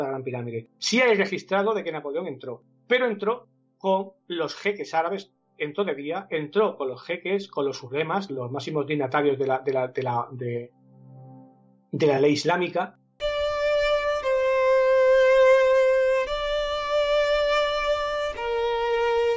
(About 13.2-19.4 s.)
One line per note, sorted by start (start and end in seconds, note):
13.20 14.23 D5
14.23 16.27 C5
16.27 18.33 D5
18.36 19.37 A#4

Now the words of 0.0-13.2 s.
de la Gran Pirámide. Sí hay registrado de que Napoleón entró, pero entró con los jeques árabes, entró de día, entró con los jeques, con los suremas, los máximos dignatarios de la, de la, de la, de, la ley islámica,